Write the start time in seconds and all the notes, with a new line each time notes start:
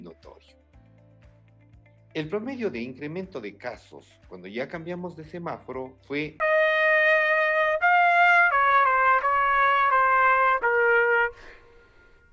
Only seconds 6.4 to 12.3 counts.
6.40 D#5
7.81 F5
8.51 C#5
8.85 C5
9.22 C#5
9.90 C5
10.62 A#4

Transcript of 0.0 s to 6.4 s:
notorio. El promedio de incremento de casos cuando ya cambiamos de semáforo fue